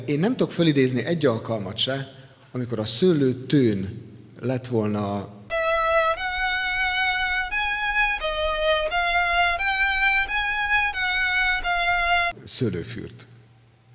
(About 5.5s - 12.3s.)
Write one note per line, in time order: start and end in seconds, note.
5.50 6.16 E5
6.16 7.51 F#5
7.51 8.19 G#5
8.20 8.88 D#5
8.91 9.58 F5
9.58 10.26 G5
10.28 10.93 G#5
10.93 11.61 F#5
11.63 12.32 F5